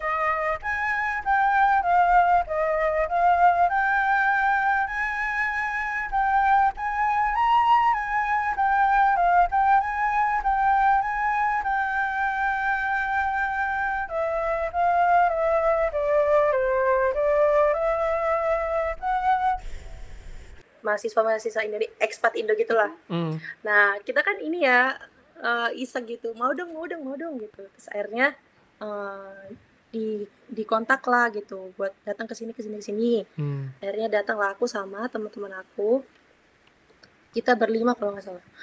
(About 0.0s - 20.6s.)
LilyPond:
\new Staff \with { instrumentName = "flute" } { \time 4/4 \tempo 4 = 98 dis''4 gis''4 g''4 f''4 | dis''4 f''4 g''2 | gis''2 g''4 gis''4 | ais''4 gis''4 g''4 f''8 g''8 |
gis''4 g''4 gis''4 g''4~ | g''2. e''4 | f''4 e''4 d''4 c''4 | d''4 e''2 fis''4 | }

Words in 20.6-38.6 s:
mahasiswa mahasiswa Indonesia ekspat Indo gitulah. Mm. nah kita kan ini ya uh, iseng gitu. Mau dong mau dong mau dong gitu. Terus akhirnya uh, di di kontak lah gitu. Buat datang ke sini ke sini ke sini. Hmm. akhirnya datang lah aku sama teman-teman aku kita berlima kalau nggak salah